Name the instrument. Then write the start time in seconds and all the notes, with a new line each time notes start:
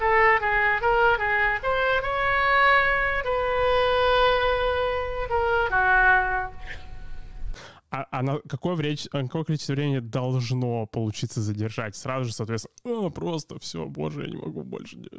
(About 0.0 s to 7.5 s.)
oboe
0.00 A4
0.40 G#4
0.81 A#4
1.18 G#4
1.63 C5
2.02 C#5
3.24 B4
5.29 A#4
5.70 F#4